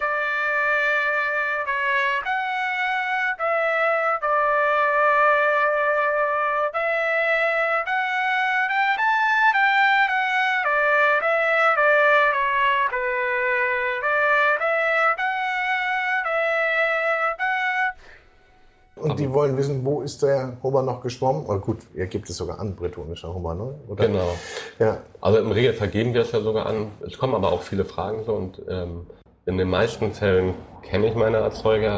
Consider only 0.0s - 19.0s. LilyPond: \new Staff \with { instrumentName = "trumpet" } { \time 4/4 \tempo 4 = 107 d''2. cis''4 | fis''2 e''4. d''8~ | d''1 | e''2 fis''4. g''8 |
a''4 g''4 fis''4 d''4 | e''4 d''4 cis''4 b'4~ | b'4 d''4 e''4 fis''4~ | fis''4 e''2 fis''4 | }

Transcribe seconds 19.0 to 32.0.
Und die wollen wissen, wo ist der Hummer noch geschwommen? Oder gut, ja, gibt es sogar an, bretonischer Hummer, ne? Oder? Genau. Ja. Also im Regelfall geben wir es ja sogar an. Es kommen aber auch viele Fragen so und ähm, in den meisten Fällen kenne ich meine Erzeuger.